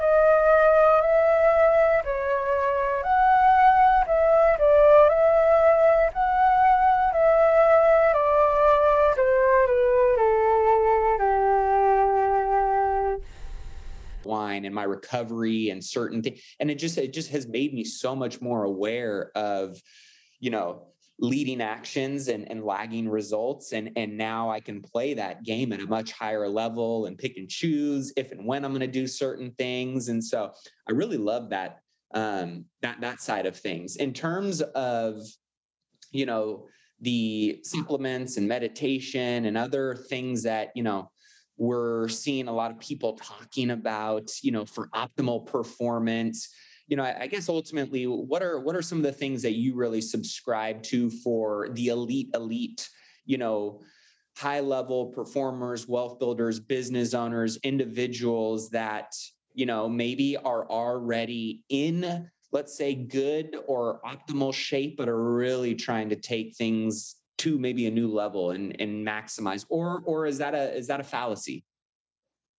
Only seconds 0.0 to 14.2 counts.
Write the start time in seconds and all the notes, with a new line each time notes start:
0.00 D#5
1.01 E5
2.04 C#5
3.03 F#5
4.06 E5
4.58 D5
5.09 E5
6.13 F#5
7.12 E5
8.13 D5
9.16 C5
9.67 B4
10.16 A4
11.18 G4